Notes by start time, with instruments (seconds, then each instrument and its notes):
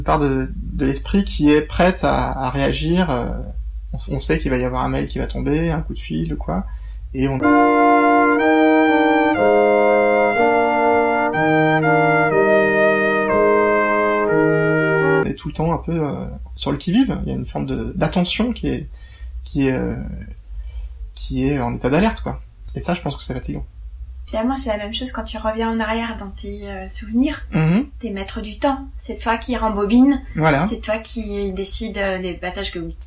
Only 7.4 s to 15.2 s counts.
7.40 tuba D4, trombone F4, horn A#4, trumpet F5
8.37 tuba D#4, trombone D#4, trumpet G5
8.87 trombone D4
9.34 tuba G#3, trombone D#4, horn C5, trumpet F5
10.35 tuba A#3, trombone D4, horn A#4
11.32 tuba D#3, trombone D#4, trumpet G5
11.82 trombone D4, trumpet F5
12.30 tuba G3, trombone D#4, trumpet D#5
13.28 tuba G#3, trumpet C5
13.79 horn G#4
14.28 tuba D#3, trumpet A#4
14.78 horn G4
15.00 trombone C#4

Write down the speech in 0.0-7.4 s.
part de, de l'esprit qui est prête à, à réagir. On, sait qu'il va y avoir un mail qui va tomber, un coup de fil ou quoi, et on